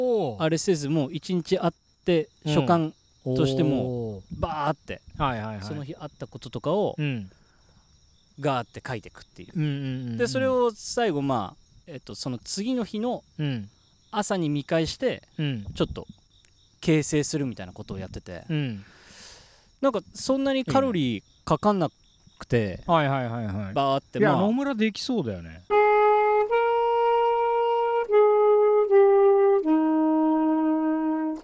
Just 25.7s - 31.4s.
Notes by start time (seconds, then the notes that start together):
25.70 G#4
26.49 A#4
28.08 G#4
28.87 G4
29.61 D#4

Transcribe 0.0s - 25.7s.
あれせずもう一日あってうん。書簡としてももバーってその日あったこととかをうんガーって書いていくっていう。うんうんうんでそれを最後まあえっとその次の日のうん。朝に見返してうんちょっと形成するみたいなことをやってて。うん。なんかそんなにカロリーかかんなくてはいはいはいはい。バーってまあ野村できそうだよね。